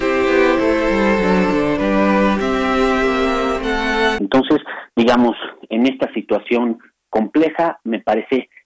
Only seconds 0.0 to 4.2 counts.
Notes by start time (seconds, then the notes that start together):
0.00 C4 E4 G4 C5
0.27 B3
0.59 A3 A4
0.89 G3
1.18 F#3 D4
1.51 D3
1.78 G3 G4 B4
2.39 C4 E5
3.01 A#3
3.59 A3 A4 F#5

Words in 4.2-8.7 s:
Entonces, digamos, en esta situación compleja, me parece